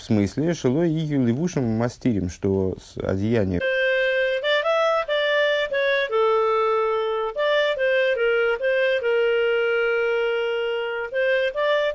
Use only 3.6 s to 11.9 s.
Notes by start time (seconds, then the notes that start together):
3.60 C5
4.42 D5
4.63 E5
5.07 D5
5.70 C#5
6.09 A4
7.35 D5
7.77 C5
8.16 A#4
8.59 C5
9.01 A#4
11.11 C5
11.53 D5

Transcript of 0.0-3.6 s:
смысле, шело и левушим мастирим, что одеяния